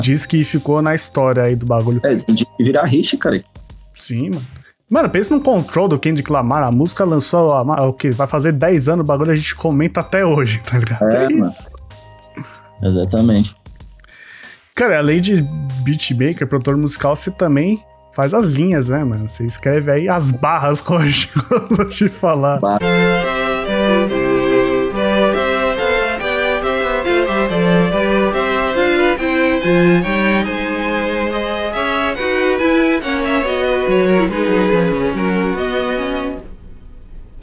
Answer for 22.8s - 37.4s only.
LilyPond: <<
  \new Staff \with { instrumentName = "violin" } { \time 4/4 \tempo 4 = 141 f''4 e''4 d''4 c''4~ | c''4 d''4 e''4 f''4 | g''4 e''4 f''8 e''8 d''4~ | d''4 e''4 f''4 g''4 |
gis''4 g''4 gis''2 | dis''4 e''4 fis''4 gis''4 | fis''8 e''8 dis''4 cis''4 b'4~ | b'4 ais'4 dis''2 | }
  \new Staff \with { instrumentName = "violin" } { \time 4/4 c''2 b'4 g'4~ | g'4 b'4 c''2 | d''4 c''2. | b'4 c''4. b'8 c''4~ |
c''4 cis''4 c''2~ | c''4 cis''4 b'2 | cis''4. b'4 ais'8 gis'4~ | gis'4 fis'2. | }
  \new Staff \with { instrumentName = "viola" } { \time 4/4 a'4 g'4. f'8 e'4~ | e'4 g'2 a'4 | g'2 f'8 g'8 a'4 | g'2 f'4 e'4 |
f'4 dis'2. | gis'2 fis'4 e'4 | cis'4 fis'4.~ fis'16 e'16 dis'4 | cis'2 b4 cis'4 | }
  \new Staff \with { instrumentName = "cello" } { \time 4/4 f4 c'4 g4 c4~ | c4 g4 c'4 b8 a8 | b4 c'8 b8 a8 g8 f4 | g4 c'4 d'4 c'4 |
f4 g4 gis2~ | gis4 cis'4 dis'4 e'4 | ais4 b4 fis4 gis8 fis8 | f8 cis8 fis4 b2 | }
>>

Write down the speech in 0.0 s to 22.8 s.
diz que ficou na história aí do bagulho. É, de virar hit, cara. Sim, mano. Mano, pensa no control do Kendrick Lamar. A música lançou há- o que? Vai fazer 10 anos, o bagulho a gente comenta até hoje, tá ligado? É, mano. isso. Exatamente. Cara, além de beatmaker, produtor musical, você também faz as linhas, né, mano? Você escreve aí as barras, gosta de falar, Barra.